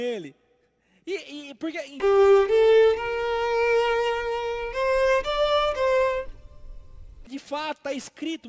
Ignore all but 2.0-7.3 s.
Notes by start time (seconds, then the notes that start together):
2.00 G4
2.48 A4
2.96 A#4
4.73 C5
5.24 D5
5.75 C5